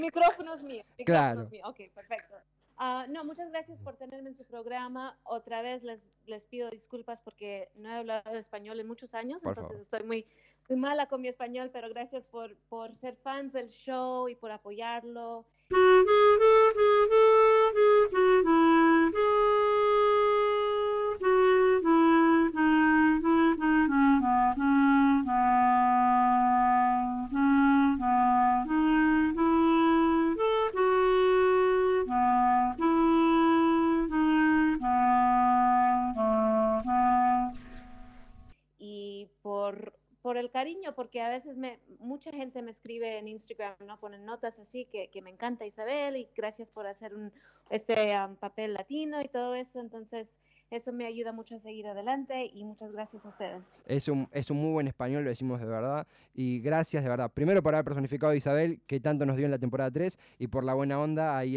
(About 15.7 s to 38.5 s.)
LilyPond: \new Staff \with { instrumentName = "clarinet" } { \time 4/4 \tempo 4 = 88 fis'8 gis'8 a'8 gis'8 a'4 gis'8 fis'8 | e'4 gis'2. | fis'4 e'4 dis'4 e'8 dis'8 | cis'8 b8 cis'4 b2~ |
b4 cis'4 b4 dis'4 | e'4. a'8 fis'2 | b4 e'2 dis'4 | b2 a4 b4 | }